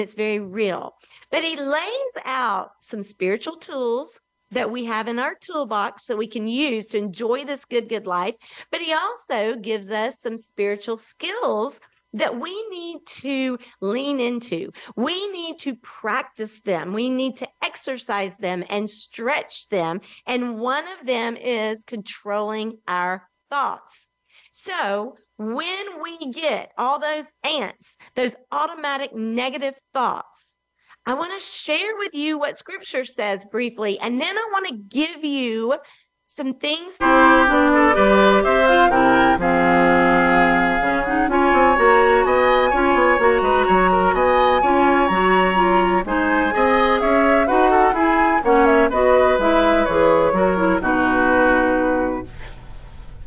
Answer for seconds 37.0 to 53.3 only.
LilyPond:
<<
  \new Staff \with { instrumentName = "flute" } { \time 4/4 \tempo 4 = 126 c''4 d''2 e''8 f''8 | g''4 f''2.~ | f''8 fis''8 gis''4 ais''4 gis''4~ | gis''4 ais''2 gis''4~ |
gis''4 ais''2 gis''4~ | gis''4 e''4 fis''4 gis''4 | fis''8 e''8 dis''4 e''4 cis''4~ | cis''4 b'2. | }
  \new Staff \with { instrumentName = "oboe" } { \time 4/4 g'4. a'8 b'4 c''4 | ais'4 gis'2.~ | gis'4 cis''2 dis''4 | cis''4. b'8 cis''8 ais'8 dis''4 |
cis''2. c''4 | dis''4 cis''4 b'8 a'8 gis'4 | cis''4 b'2. | ais'4 fis'2. | }
  \new Staff \with { instrumentName = "clarinet" } { \time 4/4 e'4 d'4 g'4. f'8 | e'4 c'2. | cis'8 dis'8 f'4 fis'2 | f'4 fis'2. |
f'4 fis'4 f'4 dis'4 | gis'2 fis'4 e'4 | cis'4 fis'4 e'4 gis'4 | fis'8 e'8 dis'2. | }
  \new Staff \with { instrumentName = "bassoon" } { \time 4/4 c'4 b4 g4 c'4 | c4 f2. | cis4 cis'8 c'8 ais4 b4 | cis'8 b8 ais8 gis8 fis4 b4 |
cis'4 fis2 gis4 | c'4 cis'4 dis'4 e'4 | ais4 b4 gis4 e4 | fis4 b,2. | }
>>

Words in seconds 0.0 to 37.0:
it's very real. But he lays out some spiritual tools that we have in our toolbox that we can use to enjoy this good, good life. But he also gives us some spiritual skills that we need to lean into. We need to practice them. We need to exercise them and stretch them. And one of them is controlling our thoughts. So when we get all those ants, those automatic negative thoughts, I want to share with you what scripture says briefly, and then I want to give you some things